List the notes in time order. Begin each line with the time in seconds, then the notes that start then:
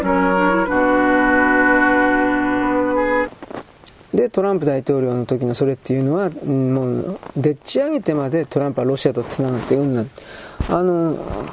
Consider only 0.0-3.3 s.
0.00 F#3 C#4 A#4 C#5
0.36 D4
0.49 E4
0.65 B2 D4 F#4 B4
2.60 B3
2.95 G#4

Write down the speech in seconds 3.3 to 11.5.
でトランプ大統領の時のそれっていうのはもうでっち上げてまでトランプはロシアとつながってうんぬん。あの